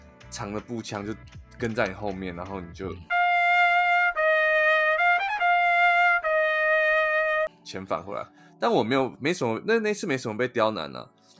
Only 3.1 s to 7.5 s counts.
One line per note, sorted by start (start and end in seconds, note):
3.10 4.14 F5
4.15 4.97 D#5
4.97 5.18 F5
5.19 5.28 G5
5.28 5.39 G#5
5.39 6.22 F5
6.23 7.47 D#5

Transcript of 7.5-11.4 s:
遣返回来。但我没有，没什么，那那次没什么被刁难呢。